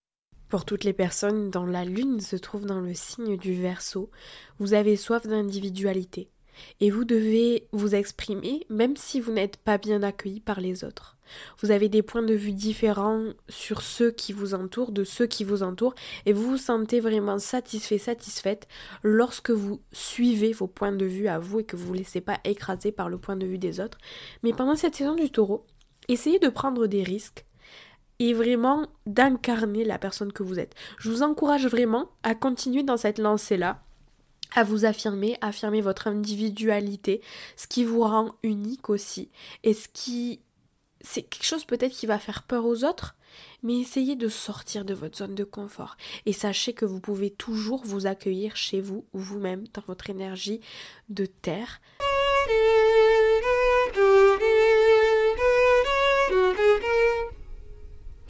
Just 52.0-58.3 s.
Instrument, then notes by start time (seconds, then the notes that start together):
violin
52.00 C#5
52.46 A4
53.41 B4
53.94 G4
54.39 A4
55.37 B4
55.84 C#5
56.30 F#4
56.56 G#4
56.81 A#4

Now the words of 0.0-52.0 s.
Pour toutes les personnes dont la lune se trouve dans le signe du Verseau, vous avez soif d'individualité, et vous devez vous exprimer même si vous n'êtes pas bien accueilli par les autres. Vous avez des points de vue différents sur ceux qui vous entourent, de ceux qui vous entourent, et vous vous sentez vraiment satisfait, satisfaite lorsque vous suivez vos points de vue à vous et que vous ne vous laissez pas écraser par le point de vue des autres. Mais pendant cette saison du taureau, essayez de prendre des risques et vraiment d'incarner la personne que vous êtes. Je vous encourage vraiment à continuer dans cette lancée-là à vous affirmer, affirmer votre individualité, ce qui vous rend unique aussi, et ce qui c'est quelque chose peut-être qui va faire peur aux autres, mais essayez de sortir de votre zone de confort. Et sachez que vous pouvez toujours vous accueillir chez vous ou vous-même dans votre énergie de terre